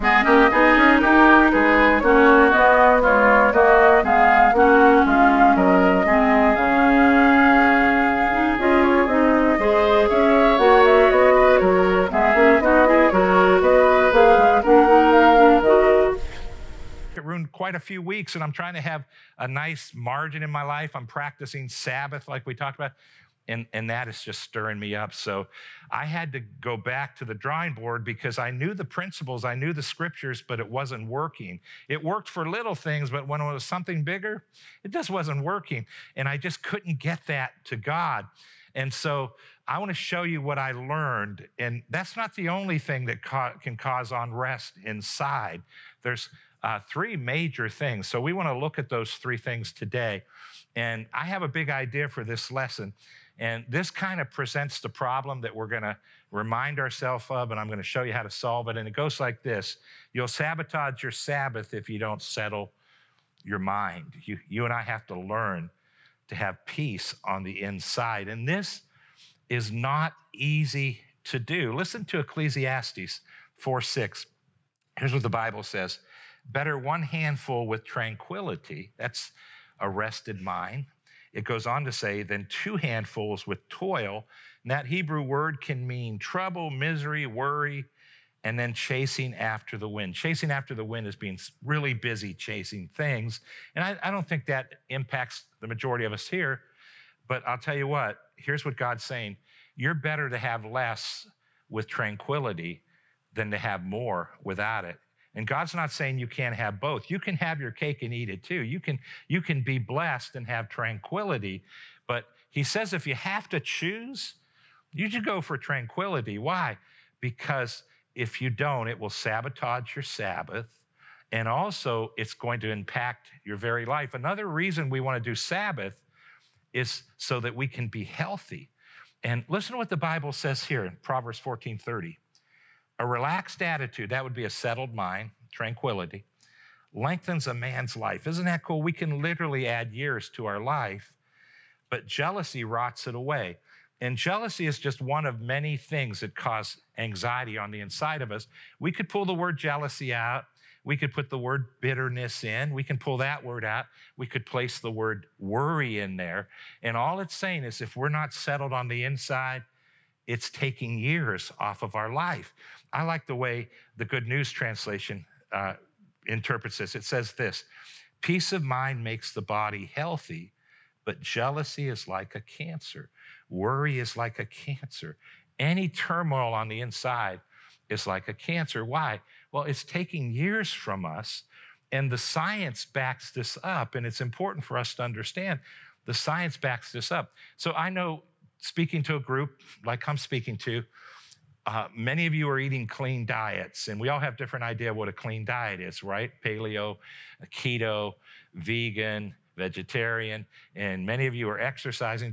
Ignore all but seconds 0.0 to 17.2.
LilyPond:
<<
  \new Staff \with { instrumentName = "flute" } { \time 4/4 \tempo 4 = 119 dis''2 ais'4 b'4 | cis''4 dis''4 cis''4 dis''4 | f''4 fis''4 f''4 dis''4~ | dis''4 f''2.~ |
f''4 dis''8 cis''8 dis''2 | e''4 fis''8 e''8 dis''4 cis''4 | e''4 dis''4 cis''4 dis''4 | f''4 fis''4 f''4 dis''4 | }
  \new Staff \with { instrumentName = "oboe" } { \time 4/4 gis'8 g'8 gis'4 g'4 gis'4 | fis'2 f'4 fis'4 | gis'4 fis'4 f'4 ais'4 | gis'1~ |
gis'2. c''4 | cis''2~ cis''8 b'8 ais'4 | gis'4 fis'8 gis'8 ais'4 b'4~ | b'4 ais'2. | }
  \new Staff \with { instrumentName = "clarinet" } { \time 4/4 b8 cis'8 dis'2. | cis'4 b4 gis4 ais4 | b4 cis'2. | c'4 cis'2.~ |
cis'8 dis'8 f'4 dis'4 gis'4~ | gis'4 fis'2. | b8 cis'8 dis'8 e'8 fis'2 | gis'4 d'8 dis'4 d'8 fis'4 | }
  \new Staff \with { instrumentName = "bassoon" } { \time 4/4 gis8 ais8 b8 cis'8 dis'4 gis4 | ais4 b2 ais4 | gis4 ais4 gis4 fis4 | gis4 cis2.~ |
cis4 cis'4 c'4 gis4 | cis'4 ais4 b4 fis4 | gis8 ais8 b4 fis4 b4 | ais8 gis8 ais2 dis4 | }
>>